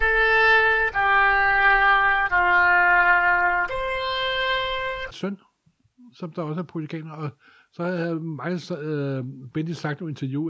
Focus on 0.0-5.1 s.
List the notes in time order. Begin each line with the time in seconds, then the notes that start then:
0.00 A4
0.93 G4
2.30 F4
3.69 C5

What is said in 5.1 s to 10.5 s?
søn, som der også er politikaner, og så havde Miles øh, Bendis sagt i interview,